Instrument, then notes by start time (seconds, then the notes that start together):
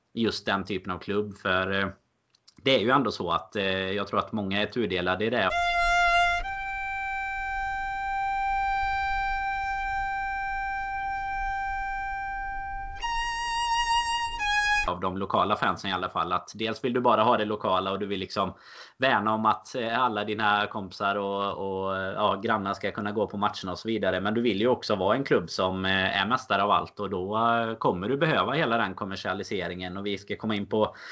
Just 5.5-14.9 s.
violin
5.50 F5
6.42 G5
13.02 A#5
14.38 G#5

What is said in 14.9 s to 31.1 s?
av de lokala fansen i alla fall. Att dels vill du bara ha det lokala och du vill liksom värna om att eh, alla dina kompisar och, och ja, grannar ska kunna gå på matcherna och så vidare. Men du vill ju också vara en klubb som eh, är mästare av allt och då eh, kommer du behöva hela den kommersialiseringen. Och vi ska komma in på